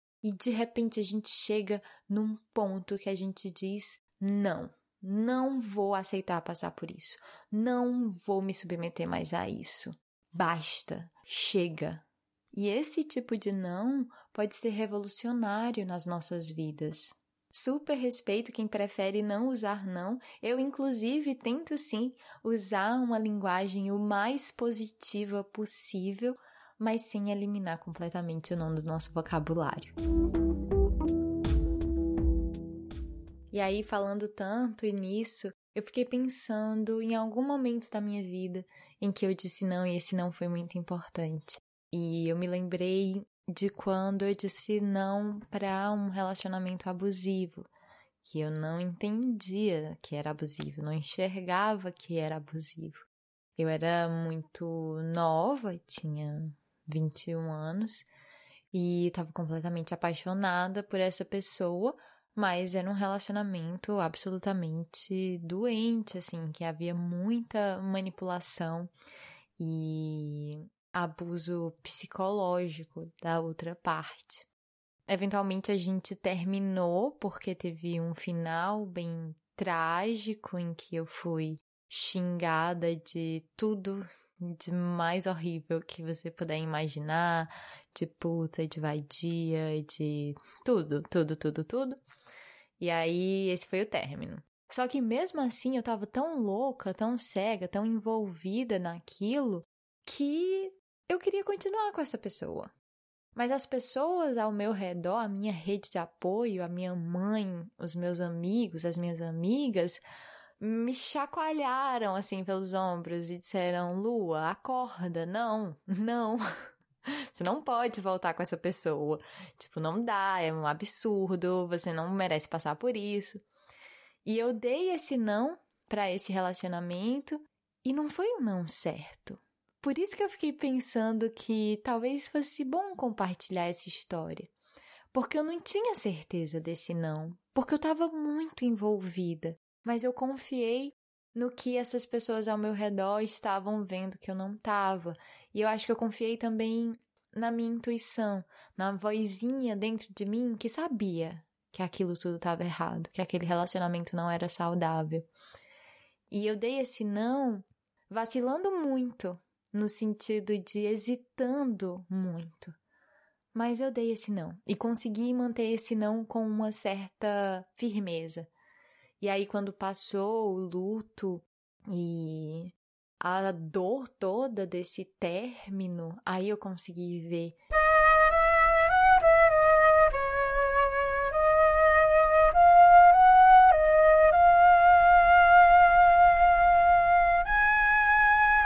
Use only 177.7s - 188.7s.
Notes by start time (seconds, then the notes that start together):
177.71 D#5
178.30 E5
178.89 F#5
179.21 E5
179.49 D#5
180.12 C#5
181.31 D#5
182.53 F5
183.11 F#5
183.71 D#5
184.31 F5
187.45 G#5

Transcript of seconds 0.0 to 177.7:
e de repente a gente chega num ponto que a gente diz: não, não vou aceitar passar por isso, não vou me submeter mais a isso. Basta, chega. E esse tipo de não pode ser revolucionário nas nossas vidas. Super respeito quem prefere não usar não. Eu, inclusive, tento sim usar uma linguagem o mais positiva possível mas sem eliminar completamente o não do nosso vocabulário. E aí, falando tanto e nisso, eu fiquei pensando em algum momento da minha vida em que eu disse não e esse não foi muito importante. E eu me lembrei de quando eu disse não para um relacionamento abusivo, que eu não entendia que era abusivo, não enxergava que era abusivo. Eu era muito nova, tinha 21 anos e estava completamente apaixonada por essa pessoa, mas era um relacionamento absolutamente doente, assim, que havia muita manipulação e abuso psicológico da outra parte. Eventualmente a gente terminou porque teve um final bem trágico em que eu fui xingada de tudo de mais horrível que você puder imaginar, de puta, de vadia, de tudo, tudo, tudo, tudo. E aí esse foi o término. Só que mesmo assim eu tava tão louca, tão cega, tão envolvida naquilo que eu queria continuar com essa pessoa. Mas as pessoas ao meu redor, a minha rede de apoio, a minha mãe, os meus amigos, as minhas amigas, me chacoalharam assim pelos ombros e disseram: Lua, acorda, não, não. Você não pode voltar com essa pessoa. Tipo, não dá, é um absurdo, você não merece passar por isso. E eu dei esse não para esse relacionamento e não foi um não certo. Por isso que eu fiquei pensando que talvez fosse bom compartilhar essa história. Porque eu não tinha certeza desse não, porque eu estava muito envolvida, mas eu confiei no que essas pessoas ao meu redor estavam vendo que eu não estava. E eu acho que eu confiei também na minha intuição, na vozinha dentro de mim que sabia que aquilo tudo estava errado, que aquele relacionamento não era saudável. E eu dei esse não vacilando muito, no sentido de hesitando muito. Mas eu dei esse não e consegui manter esse não com uma certa firmeza. E aí, quando passou o luto e a dor toda desse término, aí eu consegui ver